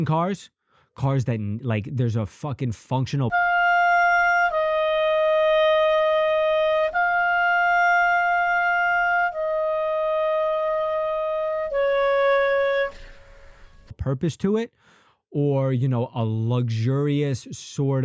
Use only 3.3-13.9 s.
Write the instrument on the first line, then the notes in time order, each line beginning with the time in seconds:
clarinet
3.30 F5
4.50 D#5
6.92 F5
9.31 D#5
11.71 C#5